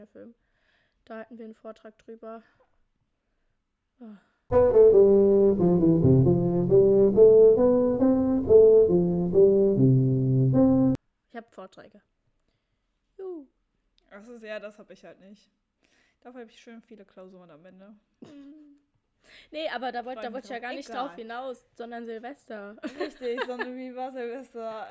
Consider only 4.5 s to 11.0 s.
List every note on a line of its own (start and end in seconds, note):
4.51 4.72 B3
4.72 4.92 A3
4.92 5.57 G3
5.59 5.79 F3
5.79 6.01 E3
6.02 6.24 C3
6.25 6.68 F3
6.69 7.13 G3
7.15 7.56 A3
7.56 7.99 B3
7.99 8.43 C4
8.47 8.88 A3
8.88 9.32 F3
9.33 9.76 G3
9.76 10.53 C3
10.53 10.95 C4